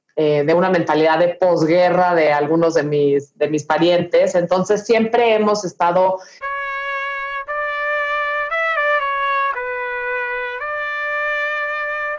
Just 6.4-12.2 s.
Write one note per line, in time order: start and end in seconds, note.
6.41 7.46 C#5
7.47 8.50 D5
8.50 8.76 E5
8.76 9.00 D5
9.00 9.52 C#5
9.54 10.59 B4
10.59 12.17 D5